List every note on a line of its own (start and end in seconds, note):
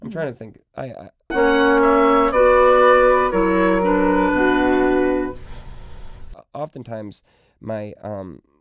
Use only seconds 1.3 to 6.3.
1.30 2.31 A#3
1.30 2.32 C#4
1.30 2.33 C#5
1.30 1.80 F#5
1.82 2.31 E5
2.31 3.31 B3
2.31 3.31 F#4
2.31 3.31 B4
2.31 3.31 D5
3.31 4.31 F#3
3.31 3.81 E4
3.31 4.31 A#4
3.31 3.81 C#5
3.82 5.32 D4
3.82 5.34 B4
4.31 5.31 B2
4.31 5.33 F#4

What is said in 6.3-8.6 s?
oftentimes my um,